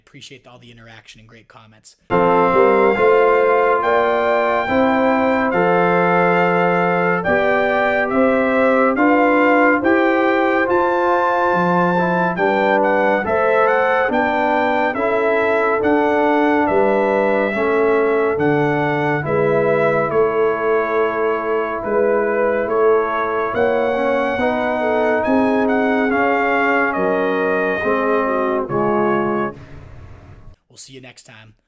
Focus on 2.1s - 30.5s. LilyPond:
<<
  \new Staff \with { instrumentName = "trumpet" } { \time 4/4 \tempo 4 = 70 f''2 g''2 | f''2 g''4 e''4 | f''4 g''4 a''2 | g''8 fis''8 e''8 fis''8 g''4 e''4 |
fis''4 e''2 fis''4 | e''4 cis''2 b'4 | cis''4 fis''2 gis''8 fis''8 | f''4 dis''2 cis''4 | }
  \new Staff \with { instrumentName = "horn" } { \time 4/4 a'8 ais'8 c''4 d''4 c''4~ | c''2 d''4 c''4 | b'4 c''2. | b'4 c''4 b'4 a'4~ |
a'4 b'4 a'2 | b'4 a'2 b'4 | a'4 cis''4 b'8 a'8 gis'4~ | gis'4 ais'4 gis'8 fis'8 f'4 | }
  \new Staff \with { instrumentName = "trombone" } { \time 4/4 c'4 f'2 e'4 | a'2 g'2 | f'4 g'4 f'4. e'8 | d'4 a'4 d'4 e'4 |
d'2 cis'4 d'4 | e'1~ | e'4. cis'8 dis'2 | cis'2 c'4 gis4 | }
  \new Staff \with { instrumentName = "tuba" } { \time 4/4 f8 g8 a4 ais4 c'4 | f2 b4 c'4 | d'4 e'4 f'4 f4 | g4 a4 b4 cis'4 |
d'4 g4 a4 d4 | gis4 a2 gis4 | a4 ais4 b4 c'4 | cis'4 fis4 gis4 cis4 | }
>>